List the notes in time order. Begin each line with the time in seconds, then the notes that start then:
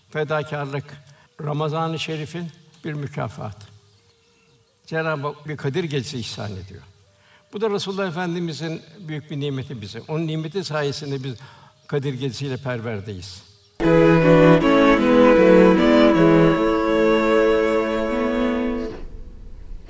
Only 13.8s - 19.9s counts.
13.80 E3 E4 G#4 B4
14.21 D4 F#4
14.60 A3 C#4 E4 C#5
14.97 G#3 B3 B4
15.37 F#3 A3
15.75 B3 D5
15.82 G#3
16.14 E3 G#3 C#5
16.55 A3
18.10 B3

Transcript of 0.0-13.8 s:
fedakarlık Ramazan-ı Şerif'in bir mükafatı. Cenab-ı Hak bir Kadir Gecesi ihsan ediyor. Bu da Resulullah Efendimizin büyük bir nimeti bize. Onun nimeti sayesinde biz Kadir Gecesi'yle perverdeyiz.